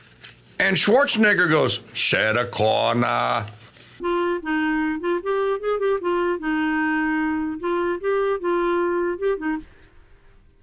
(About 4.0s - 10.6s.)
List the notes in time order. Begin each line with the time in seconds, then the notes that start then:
4.00 F4
4.42 D#4
5.00 F4
5.23 G4
5.60 G#4
5.79 G4
6.01 F4
6.39 D#4
7.59 F4
8.00 G4
8.39 F4
9.18 G4
9.37 D#4